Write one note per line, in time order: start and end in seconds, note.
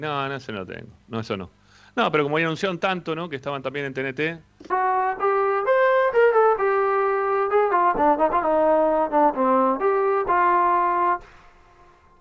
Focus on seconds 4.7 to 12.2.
4.70 5.16 F#4
5.20 5.65 G4
5.65 6.12 C5
6.13 6.33 A#4
6.33 6.56 A4
6.58 7.50 G4
7.50 7.71 G#4
7.71 7.94 F4
7.97 8.18 D4
8.18 8.30 D#4
8.31 8.42 F4
8.42 9.10 D#4
9.10 9.33 D4
9.34 9.79 C4
9.79 10.26 G4
10.27 11.20 F4